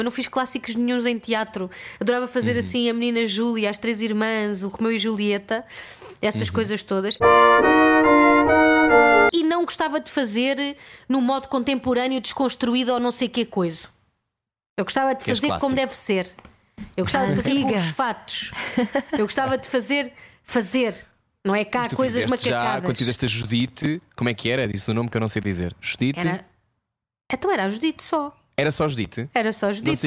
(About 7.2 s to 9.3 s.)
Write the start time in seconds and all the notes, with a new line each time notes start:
7.20 A#3 F4 A#4 D5
7.62 D#4 F#4 D#5
8.03 D4 F4 F5
8.46 D#4 F#5
8.88 A#3 D4 F5
9.11 G#4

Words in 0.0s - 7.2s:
Eu não fiz clássicos nenhuns em teatro. Adorava fazer assim a menina Júlia, as três irmãs, o Romeu e Julieta, essas coisas todas.